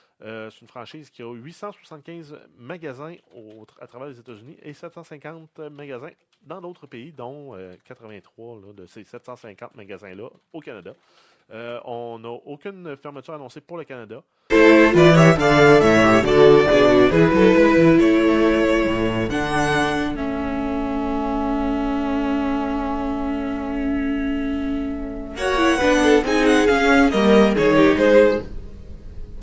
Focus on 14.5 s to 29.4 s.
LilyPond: <<
  \new Staff \with { instrumentName = "violin" } { \time 4/4 \tempo 4 = 138 c''4 d''8 e''8 f''4 e''4 | d''2 b'2 | cis''2. fis''4~ | fis''4 e''2.~ |
e''1~ | e''1~ | e''4 fis''2 gis''8 fis''8 | f''4 dis''4 cis''4 c''4 | }
  \new Staff \with { instrumentName = "violin" } { \time 4/4 a'4 b'8 cis''8 d''4 cis''4 | a'4 gis'8 fis'8 gis'8 a'8 b'4 | a'1~ | a'1~ |
a'1~ | a'1~ | a'4 cis''4 b'8 a'8 gis'4~ | gis'4 ais'4 gis'8 g'8 gis'4 | }
  \new Staff \with { instrumentName = "viola" } { \time 4/4 e'4 f'8 g'8 a'4. g'8 | fis'4 d'4 e'2~ | e'2. d'4~ | d'4 cis'2.~ |
cis'1~ | cis'1~ | cis'4 fis'8 e'8 d'4 dis'4 | cis'4 ais4 dis'2 | }
  \new Staff \with { instrumentName = "cello" } { \time 4/4 a4 e4 d4 a,4 | d4 b,4 e8 fis8 gis8 e8 | a2 a,4 d4~ | d4 a2.~ |
a1~ | a1~ | a4 ais4 b4 c'4 | cis'4 g4 dis4 gis4 | }
>>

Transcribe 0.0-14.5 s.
Euh, c'est une franchise qui a 875 magasins à travers les États-Unis et 750 magasins dans d'autres pays, dont euh, 83 là, de ces 750 magasins-là au Canada. Euh, on n'a aucune fermeture annoncée pour le Canada.